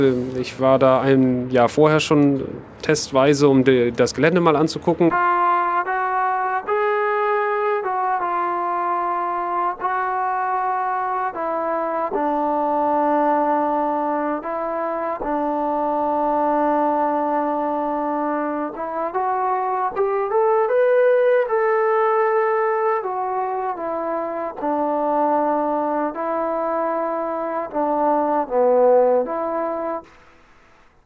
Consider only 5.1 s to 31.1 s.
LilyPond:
\new Staff \with { instrumentName = "trombone" } { \time 4/4 \tempo 4 = 77 f'4 fis'4 gis'4. fis'8 | f'2 fis'2 | e'4 d'2. | e'4 d'2.~ |
d'4. e'8 fis'4 g'8 a'8 | b'4 a'2 fis'4 | e'4 d'2 e'4~ | e'4 d'4 b4 e'4 | }